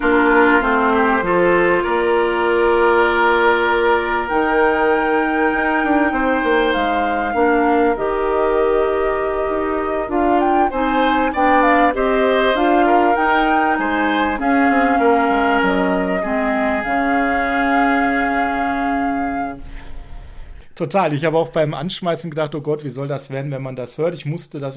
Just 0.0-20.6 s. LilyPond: <<
  \new Staff \with { instrumentName = "flute" } { \time 4/4 \tempo 4 = 98 ais'4 c''2 d''4~ | d''2. g''4~ | g''2. f''4~ | f''4 dis''2.~ |
dis''8 f''8 g''8 gis''4 g''8 f''8 dis''8~ | dis''8 f''4 g''4 gis''4 f''8~ | f''4. dis''2 f''8~ | f''1 | }
  \new Staff \with { instrumentName = "oboe" } { \time 4/4 f'4. g'8 a'4 ais'4~ | ais'1~ | ais'2 c''2 | ais'1~ |
ais'4. c''4 d''4 c''8~ | c''4 ais'4. c''4 gis'8~ | gis'8 ais'2 gis'4.~ | gis'1 | }
  \new Staff \with { instrumentName = "clarinet" } { \time 4/4 d'4 c'4 f'2~ | f'2. dis'4~ | dis'1 | d'4 g'2.~ |
g'8 f'4 dis'4 d'4 g'8~ | g'8 f'4 dis'2 cis'8~ | cis'2~ cis'8 c'4 cis'8~ | cis'1 | }
  \new Staff \with { instrumentName = "bassoon" } { \time 4/4 ais4 a4 f4 ais4~ | ais2. dis4~ | dis4 dis'8 d'8 c'8 ais8 gis4 | ais4 dis2~ dis8 dis'8~ |
dis'8 d'4 c'4 b4 c'8~ | c'8 d'4 dis'4 gis4 cis'8 | c'8 ais8 gis8 fis4 gis4 cis8~ | cis1 | }
>>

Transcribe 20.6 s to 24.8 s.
Total. Ich habe auch beim Anschmeißen gedacht, oh Gott, wie soll das werden, wenn man das hört? Ich musste das